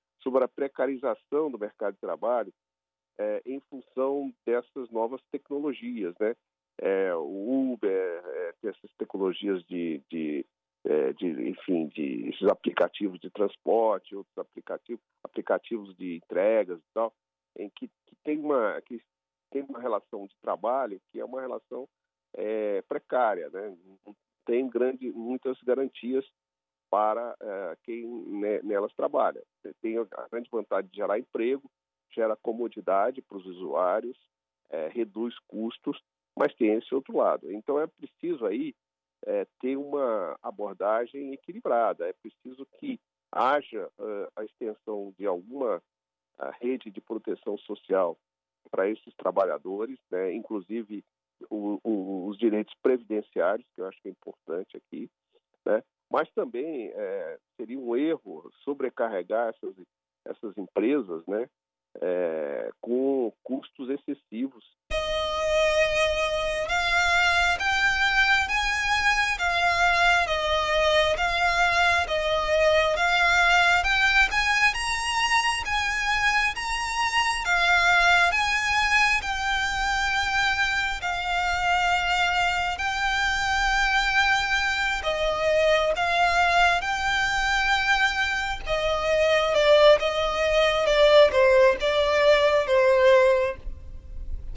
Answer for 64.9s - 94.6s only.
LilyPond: \new Staff \with { instrumentName = "violin" } { \time 4/4 \tempo 4 = 67 dis''2 f''4 g''4 | gis''4 f''4 dis''4 f''4 | dis''4 f''4 g''8 gis''8 ais''4 | gis''4 ais''4 f''4 gis''4 |
g''2 f''2 | g''2~ g''8 dis''4 f''8~ | f''8 g''2 dis''4 d''8 | dis''4 d''8 c''8 d''4 c''4 | }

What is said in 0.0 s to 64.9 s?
sobre a precarização do mercado de trabalho é, em função dessas novas tecnologias, né? É, o Uber, é, essas tecnologias de, de, é, de, enfim, de esses aplicativos de transporte, outros aplicativos, aplicativos de entregas e tal, em que, que tem uma que tem uma relação de trabalho que é uma relação é, precária, né? Não tem grande, muitas garantias para é, quem nelas trabalha. Tem a grande vantagem de gerar emprego, gera comodidade para os usuários, é, reduz custos, mas tem esse outro lado. Então é preciso aí é, ter uma abordagem equilibrada. É preciso que haja uh, a extensão de alguma rede de proteção social para esses trabalhadores, né? inclusive o, o, os direitos previdenciários, que eu acho que é importante aqui, né? Mas também é, seria um erro sobrecarregar essas, essas empresas né, é, com custos excessivos,